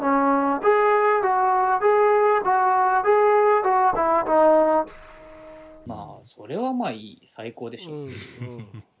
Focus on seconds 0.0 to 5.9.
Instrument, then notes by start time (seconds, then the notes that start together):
trombone
0.00 C#4
0.63 G#4
1.22 F#4
1.80 G#4
2.44 F#4
3.04 G#4
3.63 F#4
3.95 E4
4.26 D#4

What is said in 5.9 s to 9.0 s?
まあそれはまあいい最高でしうんょっていううん。